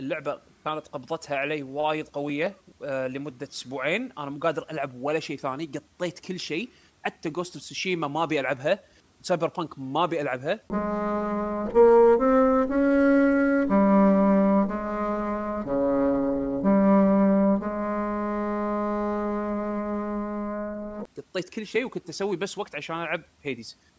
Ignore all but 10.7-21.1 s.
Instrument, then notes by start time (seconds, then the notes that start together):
bassoon
10.70 G#3
11.73 A#3
12.18 C4
12.68 C#4
13.68 G3
14.67 G#3
15.64 C#3
16.62 G3
17.59 G#3